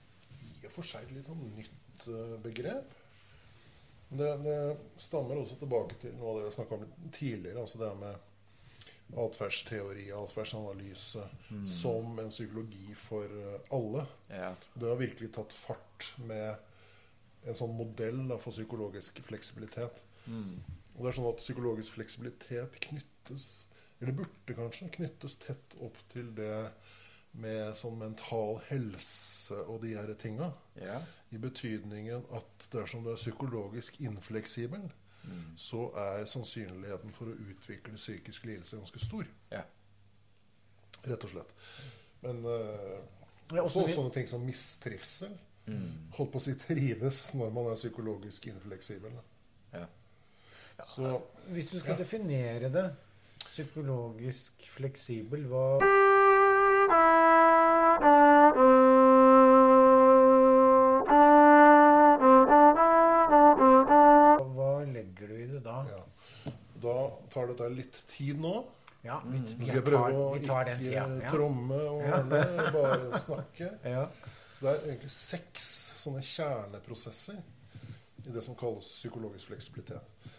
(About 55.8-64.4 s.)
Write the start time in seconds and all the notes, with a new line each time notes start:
55.80 G4
56.89 E4
58.01 D4
58.54 C4
61.09 D4
62.19 C4
62.48 D4
62.75 E4
63.29 D4
63.58 C4
63.88 D4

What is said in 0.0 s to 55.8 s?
i og for seg et litt sånn nytt begrep. Det, det stammer også tilbake til noe av det vi har snakka om tidligere. Altså det her med atferdsteori, atferdsanalyse, som en psykologi for eh, alle. Ja. Det har virkelig tatt fart med en sånn modell da, for psykologisk fleksibilitet. Og det er sånn at psykologisk fleksibilitet knyttes, eller burde kanskje knyttes tett opp til det med sånn mental helse og de her tinga. Yeah. I betydningen at dersom du er psykologisk infleksibel, så er sannsynligheten for å utvikle psykisk lidelse ganske stor. Ja. Rett og slett. Men uh, Ja, også sånne ting som mistrivsel. Holdt på å si trives når man er psykologisk infleksibel. Ja. Så Hvis du skal definere det psykologisk fleksibel, hva,